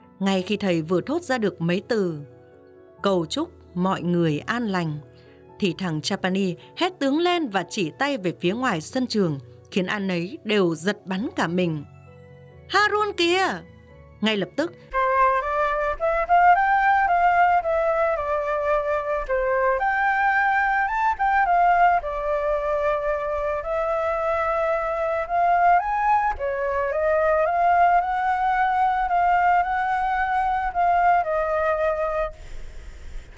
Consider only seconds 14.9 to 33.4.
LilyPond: \new Staff \with { instrumentName = "flute" } { \time 4/4 \tempo 4 = 110 c''4 d''4 e''8 f''8 g''4 | f''4 e''4 d''2 | c''4 g''2 a''8 g''8 | f''4 d''2. |
e''2. f''4 | gis''4 cis''4 dis''4 f''4 | fis''2 f''4 fis''4~ | fis''4 f''4 dis''2 | }